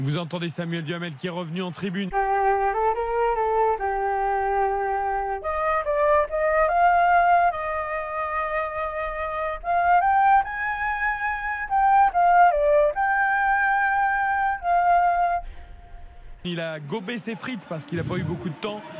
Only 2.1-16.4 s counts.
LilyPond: \new Staff \with { instrumentName = "flute" } { \time 4/4 \tempo 4 = 144 g'4. a'8 ais'4 a'4 | g'1 | dis''4 d''4 dis''4 f''4~ | f''4 dis''2.~ |
dis''2 f''4 g''4 | gis''2. g''4 | f''4 d''4 g''2~ | g''2 f''2 | }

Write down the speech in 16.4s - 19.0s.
Il a gobé ses frites parce qu'il n'a pas eu beaucoup de temps,